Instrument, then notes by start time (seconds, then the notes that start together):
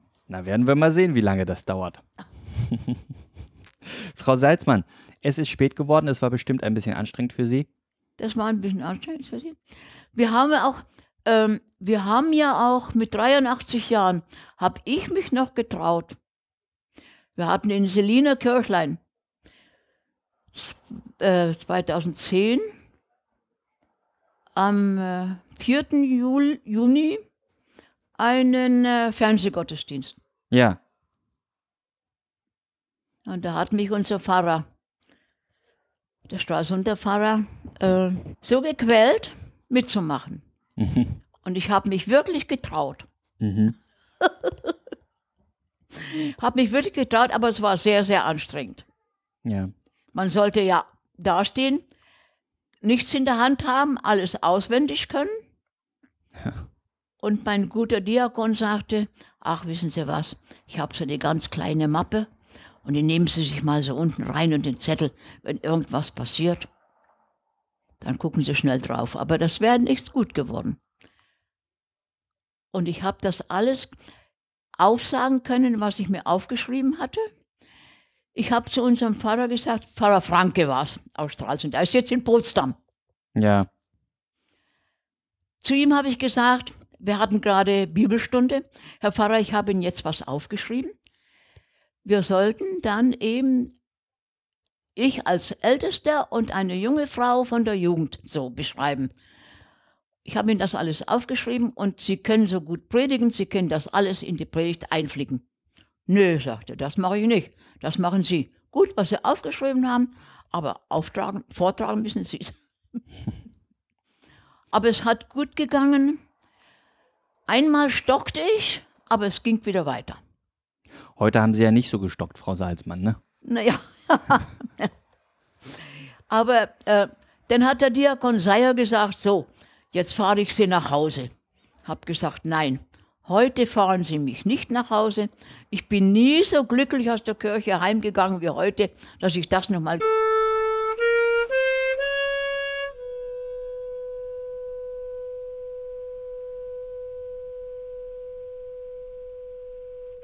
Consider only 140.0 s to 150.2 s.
clarinet
140.00 A4
140.98 A#4
141.49 C5
141.98 C#5
142.92 B4